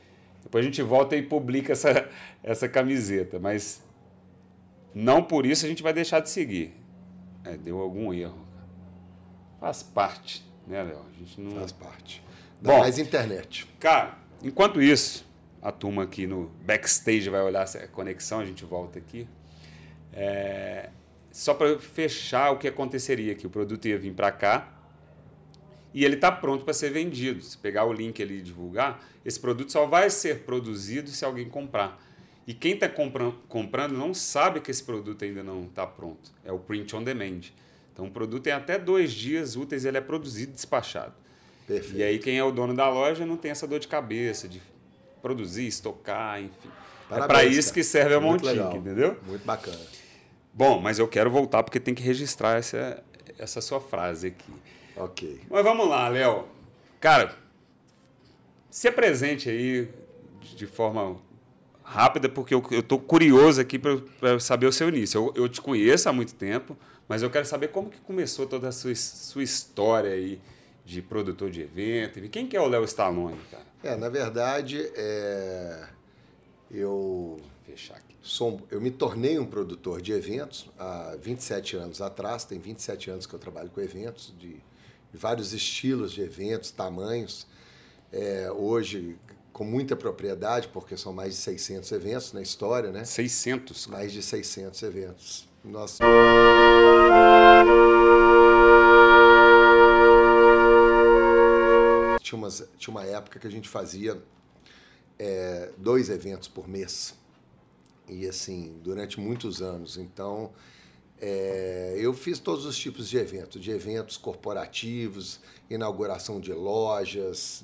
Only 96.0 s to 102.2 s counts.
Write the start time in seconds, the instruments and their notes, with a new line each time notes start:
96.00 bassoon A#2, clarinet F4, oboe A#4, flute D5
96.55 bassoon A#3
96.83 flute D#5
97.08 bassoon A3, oboe C5, flute F5
97.65 bassoon A#3, oboe A#4, flute D5
101.11 flute C#5